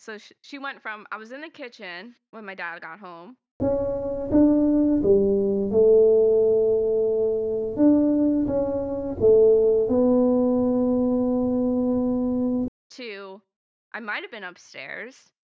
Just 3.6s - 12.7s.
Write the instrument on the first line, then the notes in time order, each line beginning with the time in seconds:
tuba
3.60 C#4
4.31 D4
5.03 G3
5.71 A3
7.76 D4
8.46 C#4
9.19 A3
9.88 B3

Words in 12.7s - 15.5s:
to I might have been upstairs